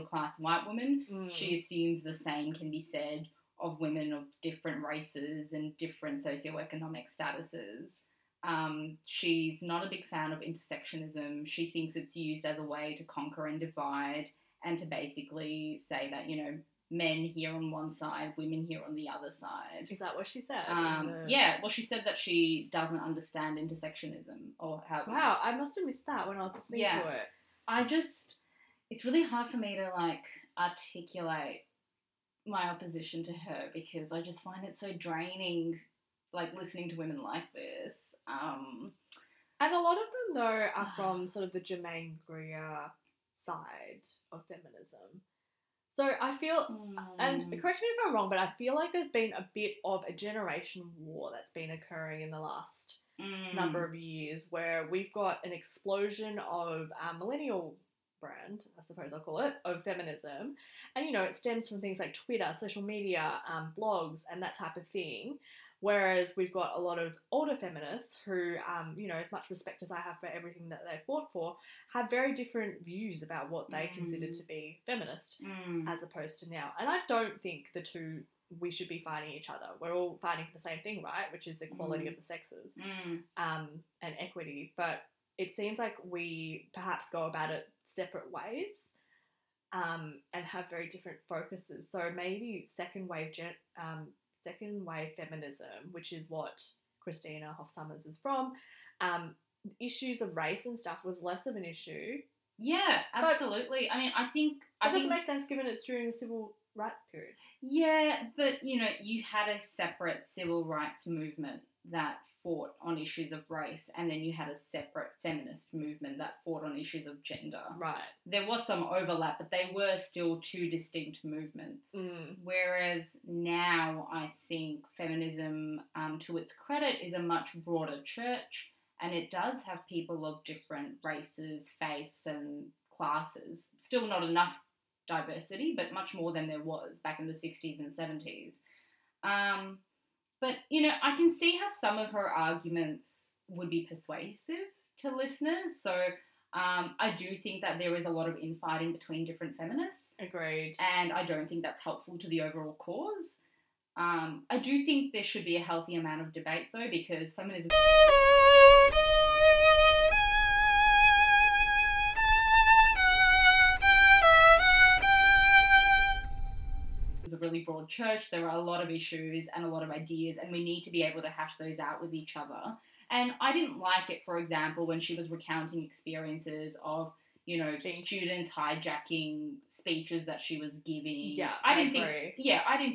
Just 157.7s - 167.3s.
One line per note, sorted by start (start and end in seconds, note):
157.70 158.09 D#5
158.09 158.90 C#5
158.92 160.11 D#5
160.11 162.15 G#5
162.16 162.95 A5
162.95 163.77 F#5
163.81 164.21 G5
164.21 164.58 E5
164.58 164.99 F#5
165.01 166.24 G5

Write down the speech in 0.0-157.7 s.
class white woman, Mm. she assumes the same can be said of women of different races and different socioeconomic statuses. Um, she's not a big fan of intersectionism. She thinks it's used as a way to conquer and divide and to basically say that, you know, men here on one side, women here on the other side. Is that what she said? Um, the- yeah, well, she said that she doesn't understand intersectionism or how. Wow, I must have missed that when I was listening Yeah. to it. I just, it's really hard for me to like articulate my opposition to her because I just find it so draining, like listening to women like this. Um, And a lot of them, though, are from sort of the Germaine Greer side of feminism. So I feel, and mm, correct me if I'm wrong, but I feel like there's been a bit of a generation war that's been occurring in the last mm, number of years where we've got an explosion of um, millennial brand, I suppose I'll call it, of feminism. And, you know, it stems from things like Twitter, social media, um, blogs, and that type of thing. Whereas we've got a lot of older feminists who, um, you know, as much respect as I have for everything that they fought for, have very different views about what they consider Mm. to be feminist mm, as opposed to now. And I don't think the two we should be fighting each other. We're all fighting for the same thing, right? Which is equality Mm. of the sexes mm, um, and equity. But it seems like we perhaps go about it separate ways um, and have very different focuses. So maybe second wave gen- um, second wave feminism, which is what Christina Hoff Sommers is from. Um, issues of race and stuff was less of an issue. yeah, But- absolutely. I mean, I think That I doesn't think make sense given it's during the civil rights period. Yeah, but you know, you had a separate civil rights movement that fought on issues of race, and then you had a separate feminist movement that fought on issues of gender. Right. There was some overlap, but they were still two distinct movements. Mm. Whereas now, I think feminism, um, to its credit, is a much broader church, and it does have people of different races, faiths, and classes. Still not enough diversity, but much more than there was back in the 60s and 70s. Um, but, you know, I can see how some of her arguments would be persuasive to listeners. So um, I do think that there is a lot of infighting between different feminists Agreed. and I don't think that's helpful to the overall cause. Um, I do think there should be a healthy amount of debate though, because feminism